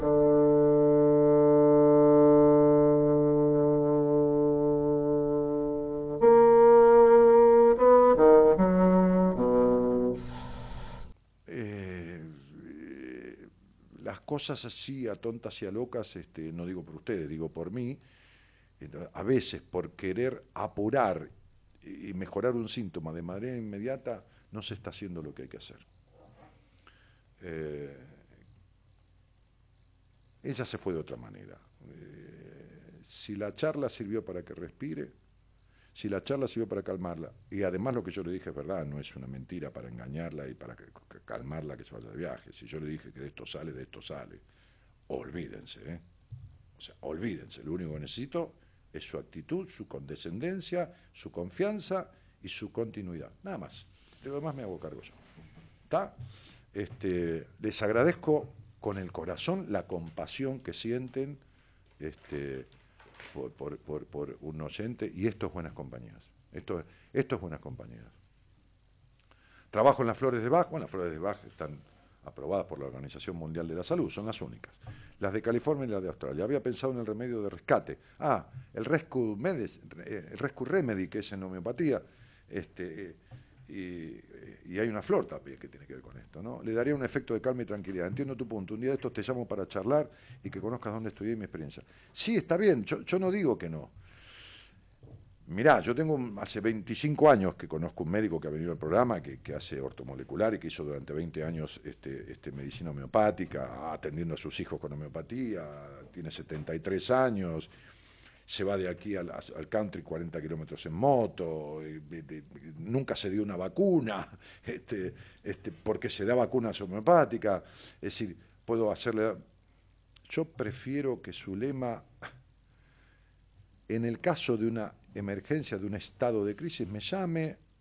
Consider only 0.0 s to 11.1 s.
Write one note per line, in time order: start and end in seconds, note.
0.00 6.20 D3
6.20 7.76 A#3
7.77 8.16 B3
8.16 8.55 D#3
8.57 9.34 F#3
9.34 10.12 B2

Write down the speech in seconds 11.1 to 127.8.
eh, las cosas así, a tontas y a locas, este, no digo por ustedes, digo por mí, a veces por querer apurar y mejorar un síntoma de manera inmediata, no se está haciendo lo que hay que hacer. Eh, ella se fue de otra manera. Eh, si la charla sirvió para que respire, si la charla sirvió para calmarla, y además lo que yo le dije es verdad, no es una mentira para engañarla y para calmarla que se vaya de viaje. Si yo le dije que de esto sale, de esto sale, olvídense, ¿eh? O sea, olvídense, lo único que necesito es su actitud, su condescendencia, su confianza y su continuidad. Nada más. De lo demás me hago cargo yo. ¿Está? Este, les agradezco con el corazón la compasión que sienten este, por, por- por- por un oyente y esto es buenas compañías. Esto, es- esto es buenas compañías. Trabajo en las flores de Bach. Bueno, las flores de Bach están aprobadas por la Organización Mundial de la Salud, son las únicas. Las de California y las de Australia. Había pensado en el remedio de rescate. Ah, el Rescue, eh, el Rescue Remedy, que es en homeopatía. Este, eh, y, hay una flor también que tiene que ver con esto, ¿no? Le daría un efecto de calma y tranquilidad. Entiendo tu punto. Un día de estos te llamo para charlar y que conozcas dónde estudié y mi experiencia. Sí, está bien, yo, no digo que no. Mirá, yo tengo hace 25 años que conozco un médico que ha venido al programa, que, que hace ortomolecular y que hizo durante 20 años este, este, medicina homeopática, atendiendo a sus hijos con homeopatía, tiene 73 años, se va de aquí al, al country 40 kilómetros en moto, nunca se dio una vacuna, este, este, porque se da vacunas homeopáticas, es decir, puedo hacerle... Yo prefiero que su lema en el caso de una emergencia, de un estado de crisis, me llame,